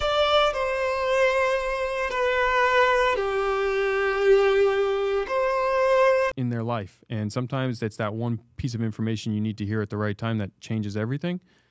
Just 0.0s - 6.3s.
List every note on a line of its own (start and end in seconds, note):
0.00 0.53 D5
0.53 2.10 C5
2.10 3.15 B4
3.15 5.26 G4
5.27 6.32 C5